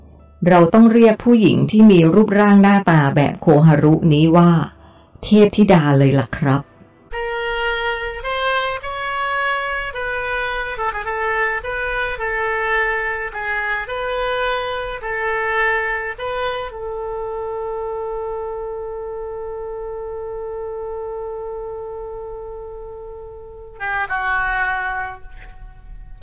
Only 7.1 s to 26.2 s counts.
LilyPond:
\new Staff \with { instrumentName = "oboe" } { \time 4/4 \tempo 4 = 106 ais'2 c''4 cis''4~ | cis''4 b'4. a'16 gis'16 a'4 | b'4 a'2 gis'4 | b'2 a'2 |
b'4 a'2.~ | a'1~ | a'1~ | a'4. g'8 fis'2 | }